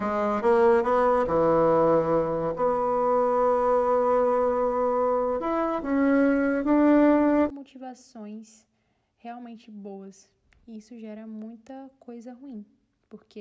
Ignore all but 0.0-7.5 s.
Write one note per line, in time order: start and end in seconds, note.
0.00 0.41 G#3
0.41 0.83 A#3
0.83 1.25 B3
1.27 2.54 E3
2.56 5.40 B3
5.40 5.82 E4
5.82 6.64 C#4
6.64 7.49 D4